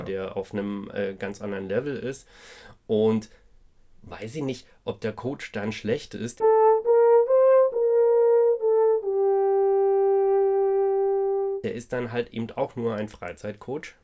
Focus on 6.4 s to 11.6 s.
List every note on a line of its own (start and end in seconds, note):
6.40 6.84 A4
6.84 7.27 A#4
7.27 7.70 C5
7.72 8.60 A#4
8.60 9.02 A4
9.02 11.64 G4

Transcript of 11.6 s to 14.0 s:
Der ist dann halt eben auch nur ein Freizeitcoach.